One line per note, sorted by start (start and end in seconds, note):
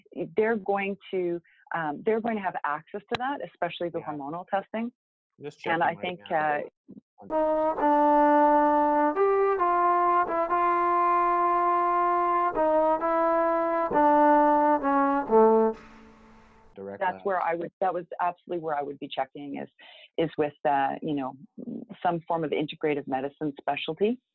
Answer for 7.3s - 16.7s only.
7.30 7.75 D#4
7.80 9.15 D4
9.15 9.58 G4
9.58 10.26 F4
10.27 10.49 E4
10.49 12.54 F4
12.55 13.00 D#4
13.00 13.91 E4
13.93 14.80 D4
14.80 15.26 C#4
15.28 15.74 A3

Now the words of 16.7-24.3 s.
direct that's labs. where I would, that was absolutely where I would be checking is, is with, uh, you know, some form of integrative medicine specialty.